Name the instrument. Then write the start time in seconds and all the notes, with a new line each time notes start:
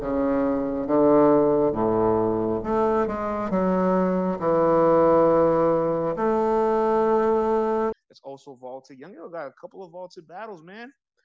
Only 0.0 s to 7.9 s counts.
bassoon
0.00 C#3
0.86 D3
1.72 A2
2.63 A3
3.07 G#3
3.50 F#3
4.39 E3
6.16 A3